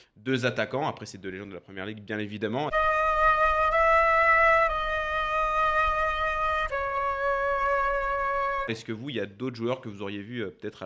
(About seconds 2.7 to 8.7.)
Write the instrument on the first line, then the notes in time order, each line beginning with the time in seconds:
flute
2.70 D#5
3.70 E5
4.68 D#5
6.70 C#5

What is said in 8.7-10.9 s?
Est-ce que vous, il y a d'autres joueurs que vous auriez vu euh, peut-être à